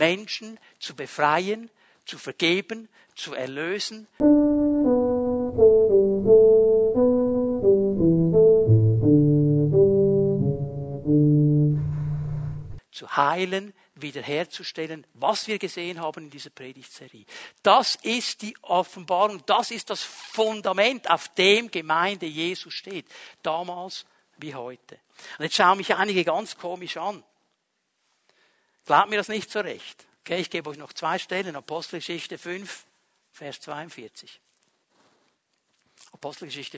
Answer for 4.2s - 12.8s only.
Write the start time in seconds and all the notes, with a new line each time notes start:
4.20 D4
4.84 B3
5.58 A3
5.89 G3
6.25 A3
6.94 B3
7.62 G3
7.98 E3
8.32 A3
8.66 A2
9.02 D3
9.71 G3
10.39 C#3
11.04 D3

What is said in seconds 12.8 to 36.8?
zu heilen, wiederherzustellen, was wir gesehen haben in dieser Predigtserie. Das ist die Offenbarung, das ist das Fundament, auf dem Gemeinde Jesu steht. Damals wie heute. Und jetzt schauen mich einige ganz komisch an. Glaubt mir das nicht so recht. Okay, ich gebe euch noch zwei Stellen. Apostelgeschichte 5, Vers 42. Apostelgeschichte